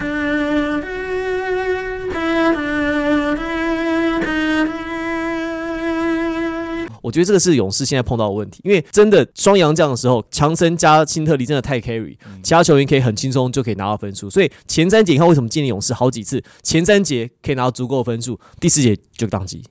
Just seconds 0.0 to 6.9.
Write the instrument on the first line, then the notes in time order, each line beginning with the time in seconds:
cello
0.00 D4
0.82 F#4
2.14 E4
2.54 D4
3.36 E4
4.24 D#4
4.66 E4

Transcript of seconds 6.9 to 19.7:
我觉得这个是勇士现在碰到的问题，因为真的双阳这样的时候，强森加辛特利真的太 carry，其他球员可以很轻松就可以拿到分数。所以前三节你看为什么今年勇士好几次前三节可以拿到足够的分数，第四节就宕机。